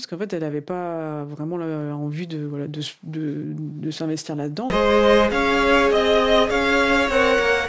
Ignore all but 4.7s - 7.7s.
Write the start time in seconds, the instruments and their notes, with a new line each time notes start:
4.70 cello G#3, viola G#4, violin C5 D#5
5.30 cello C#4, violin C#5 F5
5.90 cello C4, violin D#5
6.49 cello C#4, violin C#5 F5
7.08 cello C4, viola A#4, violin F#5
7.39 cello A#3